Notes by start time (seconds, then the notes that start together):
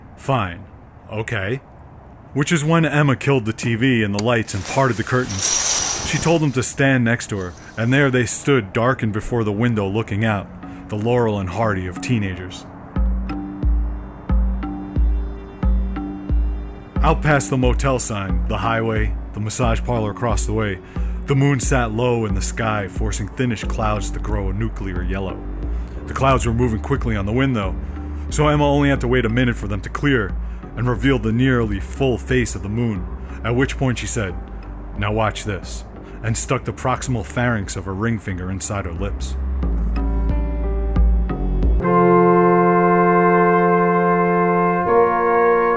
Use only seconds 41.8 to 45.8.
41.80 F3 F4 A4 C5
44.85 A#3 A#4 C#5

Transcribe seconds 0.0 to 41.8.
Fine. Okay. Which is when Emma killed the TV and the lights and parted the curtains. She told them to stand next to her, and there they stood darkened before the window looking out, the Laurel and Hardy of teenagers. Out past the motel sign, the highway, the massage parlor across the way, the moon sat low in the sky, forcing thinnish clouds to grow a nuclear yellow. The clouds were moving quickly on the wind, though, so Emma only had to wait a minute for them to clear and reveal the nearly full face of the moon, at which point she said, Now watch this, and stuck the proximal phalanx of her ring finger inside her lips.